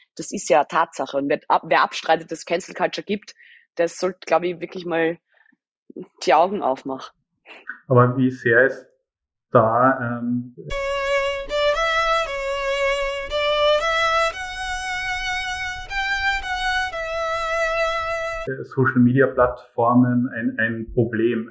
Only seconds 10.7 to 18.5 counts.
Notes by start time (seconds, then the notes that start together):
10.70 C#5
11.49 D5
11.74 E5
12.26 C#5
13.30 D5
13.80 E5
14.32 F#5
15.89 G5
16.42 F#5
16.92 E5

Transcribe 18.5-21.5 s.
Social Media Plattformen ein, ein Problem.